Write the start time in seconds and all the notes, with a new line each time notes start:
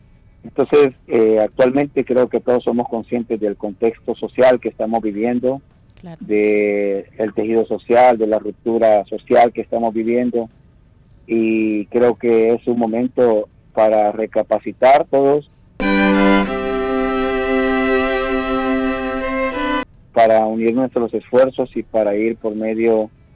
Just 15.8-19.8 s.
15.80 G3 D4 B4 G5
16.13 F5
16.44 C4 G4 E5
19.20 C5
19.52 D4 B4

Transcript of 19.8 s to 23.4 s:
para unir nuestros esfuerzos y para ir por medio